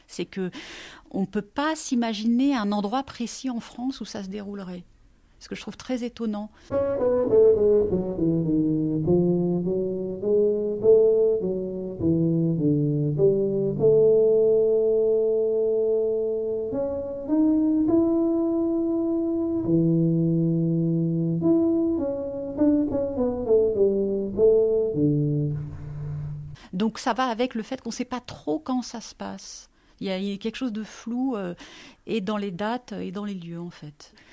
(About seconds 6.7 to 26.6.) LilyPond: \new Staff \with { instrumentName = "tuba" } { \time 4/4 \tempo 4 = 102 cis'8 b8 a8 gis8 fis8 e8 dis4 | f4 fis4 gis4 a4 | fis4 e4 d4 g4 | a1~ |
a4 cis'4 dis'4 e'4~ | e'2 e2~ | e4 e'4 cis'4 d'8 cis'8 | b8 a8 g4 a4 d4 | }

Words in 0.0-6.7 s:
C'est que on peut pas s'imaginer un endroit précis en France où ça se déroulerait. Ce que je trouve très étonnant.